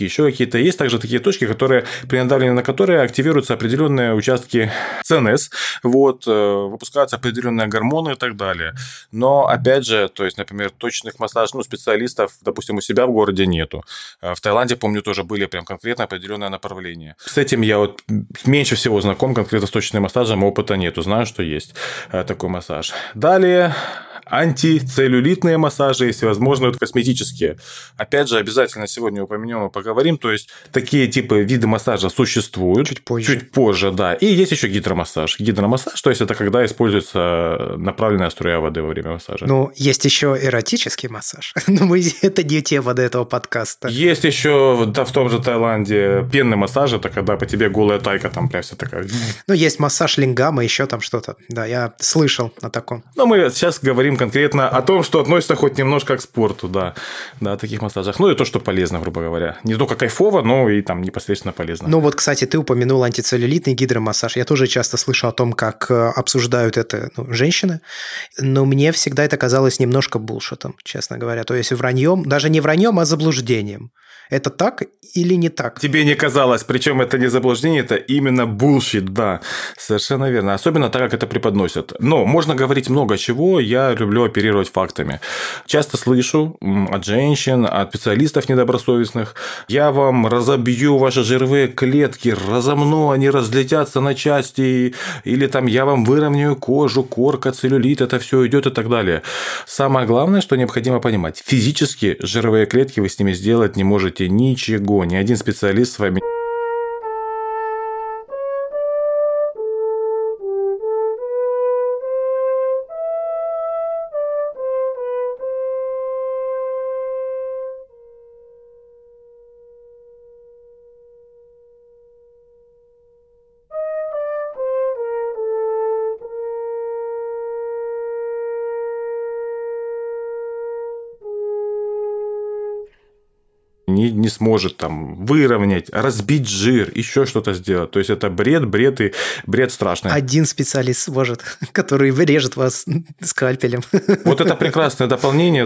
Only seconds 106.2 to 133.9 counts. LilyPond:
\new Staff \with { instrumentName = "horn" } { \time 4/4 \tempo 4 = 72 ais'4 a'4. cis''8 d''4 | a'4 g'8 a'8 b'4 c''4 | e''4. d''8 c''8 b'8 c''4~ | c''2 ais'2~ |
ais'1~ | ais'4 dis''8 d''8 c''8 ais'8 a'4 | ais'1~ | ais'2 gis'2 | }